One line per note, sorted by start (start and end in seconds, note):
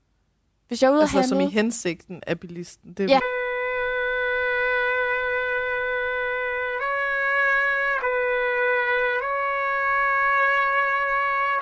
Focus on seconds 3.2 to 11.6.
3.20 6.79 B4
6.79 7.99 C#5
8.02 9.21 B4
9.21 11.61 C#5